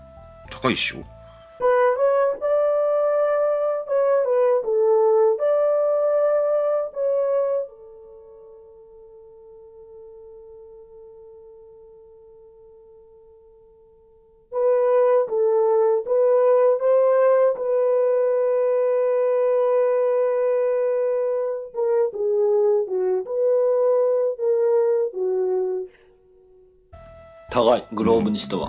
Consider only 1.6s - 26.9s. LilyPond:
\new Staff \with { instrumentName = "horn" } { \time 4/4 \tempo 4 = 79 b'8 cis''8 d''2 cis''8 b'8 | a'4 d''2 cis''4 | a'1~ | a'1~ |
a'4 b'4 a'4 b'4 | c''4 b'2.~ | b'2~ b'8 ais'8 gis'4 | fis'8 b'4. ais'4 fis'4 | }